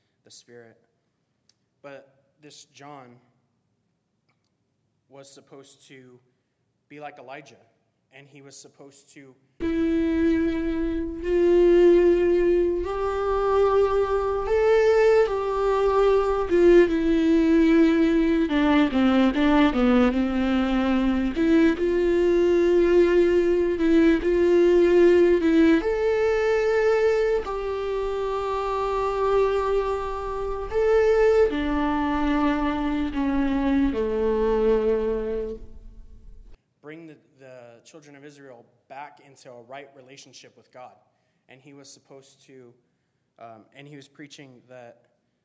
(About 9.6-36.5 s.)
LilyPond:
\new Staff \with { instrumentName = "viola" } { \time 4/4 \tempo 4 = 74 e'2 f'2 | g'2 a'4 g'4~ | g'8 f'8 e'2 d'8 c'8 | d'8 b8 c'4. e'8 f'4~ |
f'4. e'8 f'4. e'8 | a'2 g'2~ | g'2 a'4 d'4~ | d'4 cis'4 a2 | }